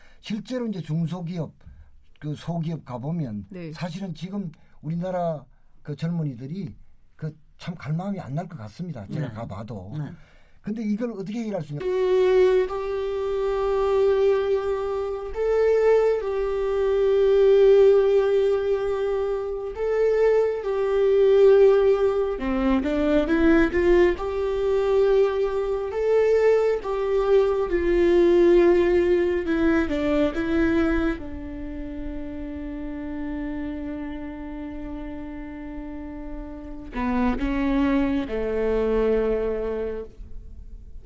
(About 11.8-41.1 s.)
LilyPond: \new Staff \with { instrumentName = "viola" } { \time 4/4 \tempo 4 = 68 fis'4 g'2. | a'4 g'2.~ | g'4 a'4 g'2 | c'8 d'8 e'8 f'8 g'2 |
a'4 g'4 f'2 | e'8 d'8 e'4 d'2~ | d'1~ | d'8 b8 cis'4 a2 | }